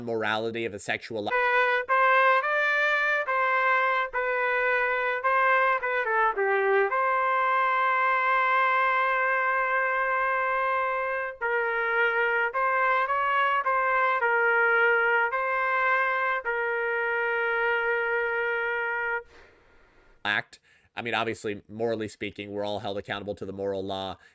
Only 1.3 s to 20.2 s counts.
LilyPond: \new Staff \with { instrumentName = "trumpet" } { \time 4/4 \tempo 4 = 107 b'4 c''4 d''4. c''8~ | c''4 b'2 c''4 | b'8 a'8 g'4 c''2~ | c''1~ |
c''2 ais'2 | c''4 cis''4 c''4 ais'4~ | ais'4 c''2 ais'4~ | ais'1 | }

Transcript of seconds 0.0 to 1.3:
morality of a sexual